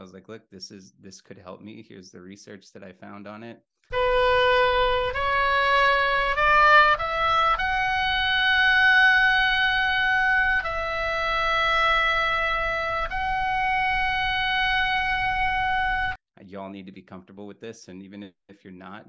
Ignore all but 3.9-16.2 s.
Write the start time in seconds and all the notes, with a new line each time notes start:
3.92 B4
5.14 C#5
6.35 D5
6.98 E5
7.58 F#5
10.63 E5
13.10 F#5